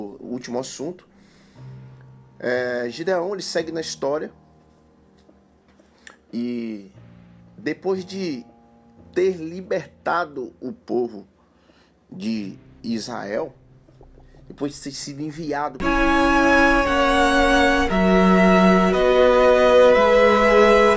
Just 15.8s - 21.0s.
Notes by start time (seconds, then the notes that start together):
15.80 C#4 E4 C#5 G#5
16.85 A#3 C#4 F#5
17.88 F#3 F#4 A#4 E5
18.91 B3 B4 D#5
19.94 G#3 E5
20.00 G#4